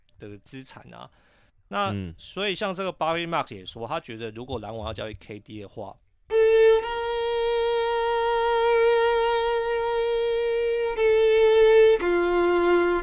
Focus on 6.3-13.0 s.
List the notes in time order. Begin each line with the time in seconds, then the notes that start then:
6.30 A4
6.82 A#4
10.96 A4
12.00 F4